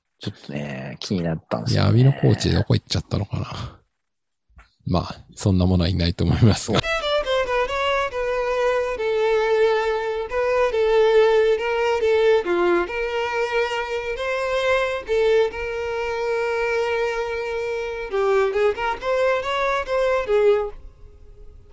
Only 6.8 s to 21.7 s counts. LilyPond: \new Staff \with { instrumentName = "violin" } { \time 4/4 \tempo 4 = 138 e''8 d''8 c''8 b'8 cis''4 b'4~ | b'4 a'2. | b'4 a'2 ais'4 | a'4 f'4 ais'2~ |
ais'4 c''2 a'4 | ais'1~ | ais'2 g'4 gis'8 ais'8 | c''4 cis''4 c''4 gis'4 | }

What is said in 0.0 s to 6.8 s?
ちょっとね、気になったんですよ、ね。闇のコーチどこ行っちゃったのかな。まあ、そんなものはいないと思いますが。